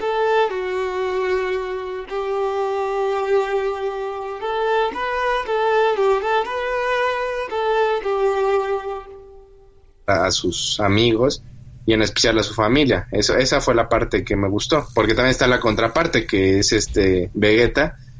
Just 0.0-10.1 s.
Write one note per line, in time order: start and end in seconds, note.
0.00 0.50 A4
0.50 2.05 F#4
2.09 4.40 G4
4.40 4.92 A4
4.94 5.45 B4
5.46 5.96 A4
5.96 6.21 G4
6.21 6.45 A4
6.45 7.48 B4
7.50 8.01 A4
8.03 9.06 G4